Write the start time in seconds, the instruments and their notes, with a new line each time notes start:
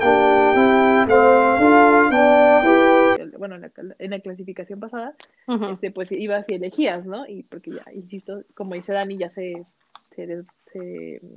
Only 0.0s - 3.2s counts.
0.00 tuba A#3, trombone D4, horn G4, trumpet G5
0.55 tuba C4, trombone E4
1.06 tuba A3, trombone C4, horn C5, trumpet F5
1.56 tuba D4, trombone F4, horn A4
2.10 tuba B3, trombone D4, horn D5, trumpet G5
2.62 tuba E4, trombone G4, horn B4